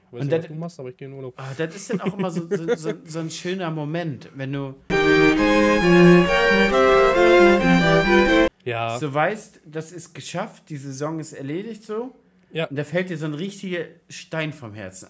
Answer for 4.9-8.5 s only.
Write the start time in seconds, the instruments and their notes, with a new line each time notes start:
4.90 cello D#3, viola D#4, violin G4 G5
5.37 cello G#3, violin C5 G#5
5.80 cello F3, viola F4, violin C#5
6.26 cello A#3, viola A#4, violin G5
6.49 cello G3
6.68 cello C4, viola G4, violin C5 E5
6.93 cello A#3
7.14 cello A3, viola F4, violin F5
7.38 cello G3
7.59 cello F3, viola C4, violin G5
7.79 cello E3, viola G4, violin D5
8.03 cello G3, viola F4, violin B4
8.27 cello A3, viola E4, violin C5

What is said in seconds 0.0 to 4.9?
Ich weiß nicht, was du machst, aber ich gehe in Urlaub. Ah, das ist dann auch immer so, so, so, so, ein schöner Moment, wenn du